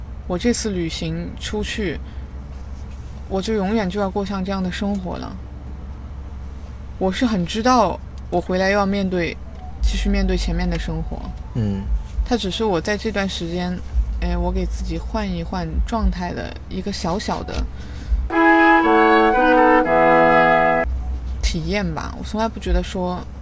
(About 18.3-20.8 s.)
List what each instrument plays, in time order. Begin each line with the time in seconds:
18.30 bassoon E4, clarinet E4, oboe G#4, flute G#5
18.82 bassoon A3, oboe C#5, flute F#5
19.33 bassoon B3, clarinet D#4, oboe B4
19.55 oboe A4
19.84 bassoon E3, clarinet B3, oboe G#4, flute E5